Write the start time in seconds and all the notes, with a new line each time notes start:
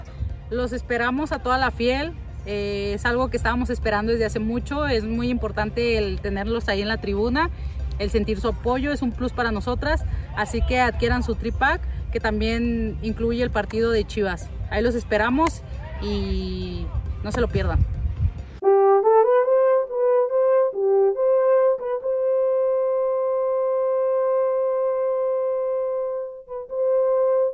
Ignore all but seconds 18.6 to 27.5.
18.62 G4
19.03 A4
19.23 B4
19.44 C5
19.89 B4
20.29 C5
20.73 G4
21.15 C5
21.79 B4
22.02 C5
26.47 B4
26.69 C5